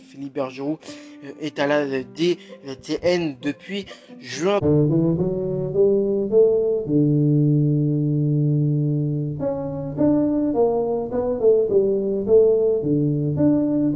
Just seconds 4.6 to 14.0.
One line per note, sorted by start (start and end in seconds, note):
4.61 4.89 D3
4.89 5.17 E3
5.18 5.73 F#3
5.73 6.30 G3
6.30 6.86 A3
6.86 9.39 D3
9.39 9.96 C#4
9.97 10.54 D4
10.54 11.10 A#3
11.11 11.40 B3
11.40 11.68 A3
11.69 12.26 G3
12.26 12.82 A3
12.82 13.36 D3
13.36 13.93 D4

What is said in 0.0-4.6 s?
Philippe Bergerot est à la DTN depuis juin